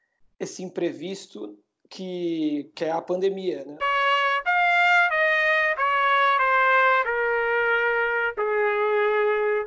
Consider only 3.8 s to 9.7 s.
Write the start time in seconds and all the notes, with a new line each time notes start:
3.80 C#5
4.45 F5
5.10 D#5
5.77 C#5
6.38 C5
7.04 A#4
8.37 G#4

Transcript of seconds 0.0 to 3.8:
esse imprevisto que, que é a pandemia, né?